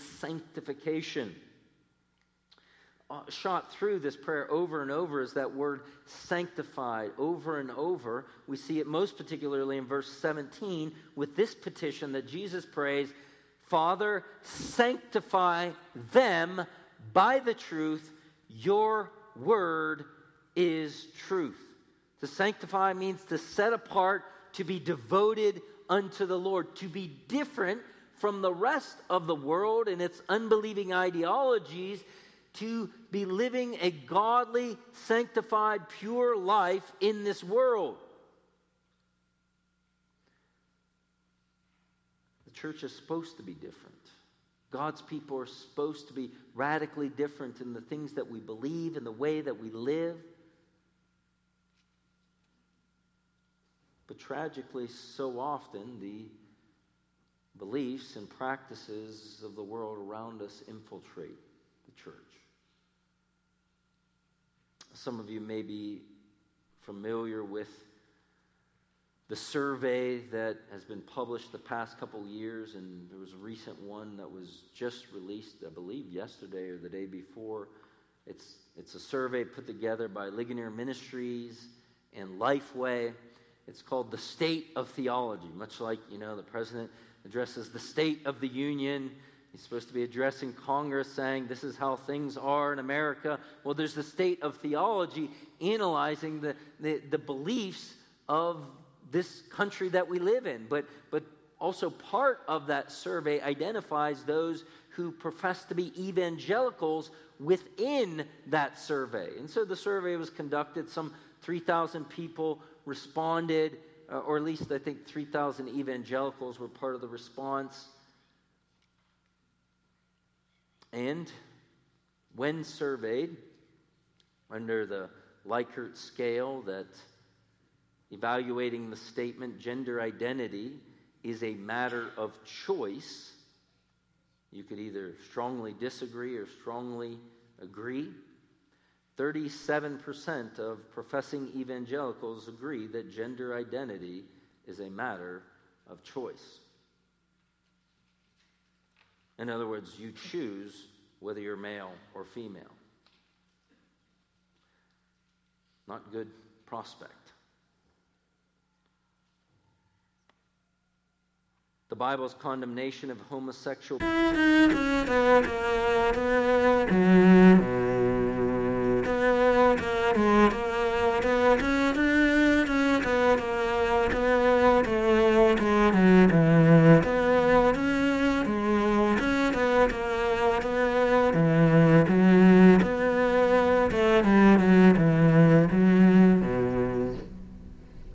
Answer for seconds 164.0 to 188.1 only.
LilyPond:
\new Staff \with { instrumentName = "cello" } { \time 4/4 \tempo 4 = 83 e'8 dis'8 cis'8 b8 ais4 b4 | fis4 b,2 b4 | ais8 gis8 ais4 b8 cis'8 d'4 | cis'8 b8 ais4 b4 a4 |
gis8 fis8 e4 b4 cis'4 | gis4 cis'8 b8 ais4 b4 | e4 fis4 b4. a8 | g8 fis8 e4 fis4 b,4 | }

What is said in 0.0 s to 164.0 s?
sanctification. Uh, shot through this prayer over and over is that word sanctified over and over. We see it most particularly in verse 17 with this petition that Jesus prays Father, sanctify them by the truth. Your word is truth. To sanctify means to set apart, to be devoted unto the Lord, to be different from the rest of the world and its unbelieving ideologies, to be living a godly, sanctified, pure life in this world. Church is supposed to be different. God's people are supposed to be radically different in the things that we believe, in the way that we live. But tragically, so often, the beliefs and practices of the world around us infiltrate the church. Some of you may be familiar with the survey that has been published the past couple years, and there was a recent one that was just released, I believe, yesterday or the day before. It's, it's a survey put together by Ligonier Ministries and Lifeway. It's called The State of Theology, much like, you know, the president addresses the State of the Union. He's supposed to be addressing Congress saying this is how things are in America. Well, there's the state of theology analyzing the, the, the beliefs of this country that we live in. But, but also, part of that survey identifies those who profess to be evangelicals within that survey. And so the survey was conducted, some 3,000 people responded, uh, or at least I think 3,000 evangelicals were part of the response. And when surveyed under the Likert scale that evaluating the statement gender identity is a matter of choice. You could either strongly disagree or strongly agree. 37% of professing evangelicals agree that gender identity is a matter of choice. In other words, you choose whether you're male or female. Not good prospect. The Bible's condemnation of homosexual